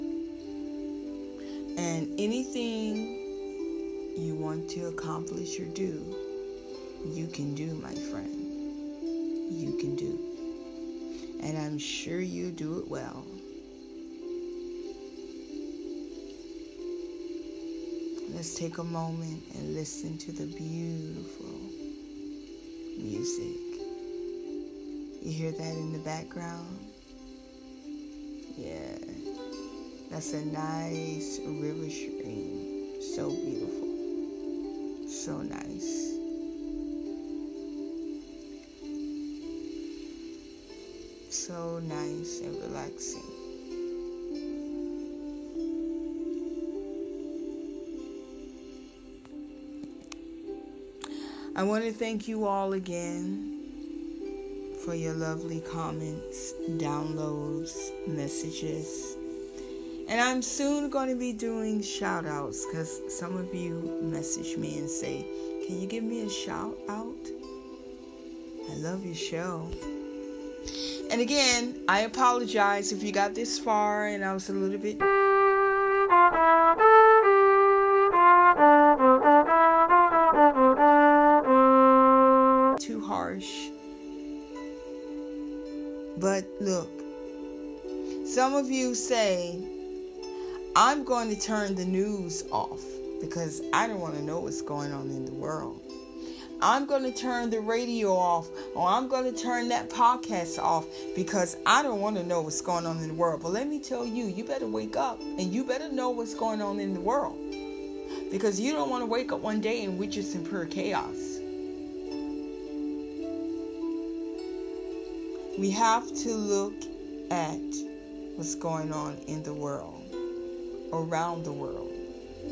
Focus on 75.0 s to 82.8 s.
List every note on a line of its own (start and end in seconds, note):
75.00 76.09 G4
76.09 76.31 F4
76.33 76.77 E4
76.79 77.22 A4
77.22 78.11 G4
78.12 78.56 F4
78.56 78.98 D4
78.98 79.20 C4
79.23 79.45 D4
79.46 79.89 E4
79.89 80.11 F4
80.11 80.33 E4
80.34 80.54 D4
80.54 80.76 C4
80.77 81.43 D4
81.43 82.77 C4